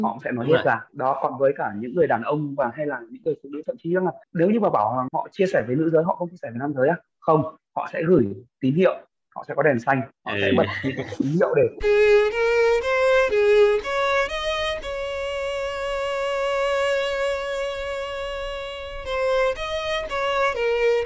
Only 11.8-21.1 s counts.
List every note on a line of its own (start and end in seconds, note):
11.82 12.31 G#4
12.31 12.81 A#4
12.82 13.30 C5
13.30 13.80 G#4
13.83 14.28 C#5
14.28 14.78 D#5
14.82 19.05 C#5
19.05 19.55 C5
19.56 20.06 D#5
20.09 20.54 C#5
20.54 21.04 A#4